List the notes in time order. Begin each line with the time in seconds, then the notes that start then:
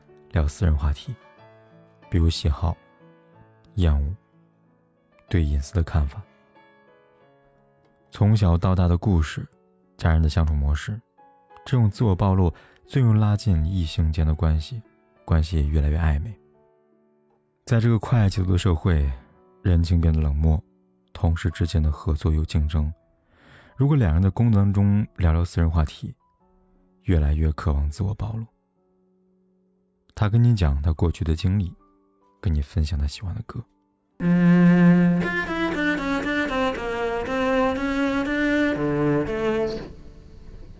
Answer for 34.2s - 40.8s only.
34.20 F3
35.23 F4
35.47 E4
35.74 D4
35.98 C#4
36.23 D4
36.49 C4
36.75 A#3
37.26 C4
37.76 C#4
38.25 D4
38.75 D3
39.26 A3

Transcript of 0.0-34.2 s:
聊私人话题，比如喜好、厌恶、对隐私的看法。从小到大的故事，家人的相处模式，这种自我暴露最容易拉近异性间的关系，关系也越来越暧昧。在这个快节奏的社会，人情变得冷漠，同事之间的合作有竞争。如果两人的工作当中聊聊私人话题，越来越渴望自我暴露。他跟你讲他过去的经历，跟你分享他喜欢的歌，